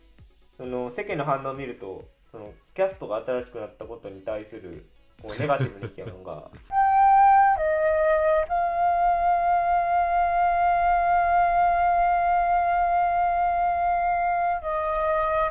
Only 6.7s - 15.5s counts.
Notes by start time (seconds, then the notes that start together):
6.70 G5
7.56 D#5
8.48 F5
14.61 D#5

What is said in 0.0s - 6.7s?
その世間の反応を見るとそのキャストが新しくなったことに対するこうネガティブな意見が